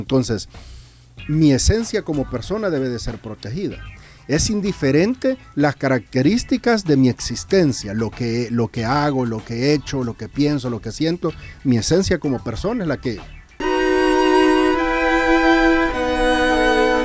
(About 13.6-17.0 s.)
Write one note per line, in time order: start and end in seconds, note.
13.60 14.73 D#4
13.60 14.75 F#4
13.60 16.48 B4
13.60 14.75 A#5
14.73 15.89 E4
14.73 15.91 E4
14.73 15.92 G5
15.91 17.05 B3
15.91 17.05 D#4
15.91 17.05 F#5
16.48 17.05 A4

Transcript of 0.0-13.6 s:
Entonces, mi esencia como persona debe de ser protegida es indiferente las características de mi existencia, lo que, lo que hago, lo que he hecho, lo que pienso, lo que siento. Mi esencia como persona es la que